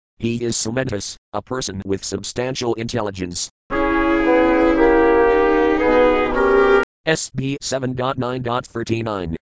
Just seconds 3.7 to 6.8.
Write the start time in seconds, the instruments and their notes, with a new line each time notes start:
3.70 bassoon C#3, trombone C#4, viola E4, trumpet G#4
4.25 trombone B3
4.76 trombone A#3, trumpet G4
5.28 viola D#4
5.77 trombone B3, trumpet G#4
5.83 bassoon B2
6.32 trombone C#4, viola G4, trumpet A#4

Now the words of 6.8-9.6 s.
SB 7.9.39.